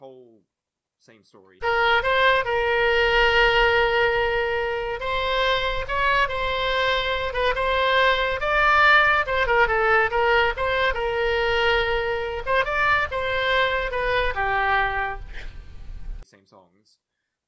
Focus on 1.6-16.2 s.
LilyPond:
\new Staff \with { instrumentName = "oboe" } { \time 4/4 \tempo 4 = 141 ais'4 c''4 ais'2~ | ais'1 | c''2 cis''4 c''4~ | c''4. b'8 c''2 |
d''2 c''8 ais'8 a'4 | ais'4 c''4 ais'2~ | ais'4. c''8 d''4 c''4~ | c''4 b'4 g'2 | }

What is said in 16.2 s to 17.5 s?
same songs,